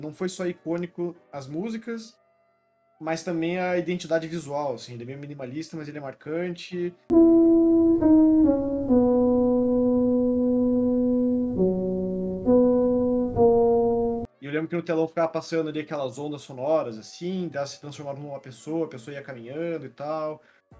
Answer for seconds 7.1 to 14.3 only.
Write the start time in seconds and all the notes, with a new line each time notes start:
7.10 E4
8.01 D#4
8.44 C#4
8.88 B3
11.56 F#3
12.45 B3
13.35 A#3